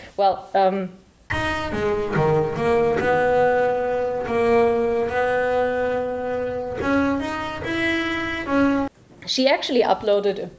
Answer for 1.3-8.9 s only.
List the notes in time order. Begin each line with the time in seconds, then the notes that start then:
1.31 D#4
1.72 G#3
2.15 D#3
2.56 A#3
2.99 B3
4.26 A#3
5.09 B3
6.81 C#4
7.20 D#4
7.63 E4
8.46 C#4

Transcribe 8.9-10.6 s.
she actually uploaded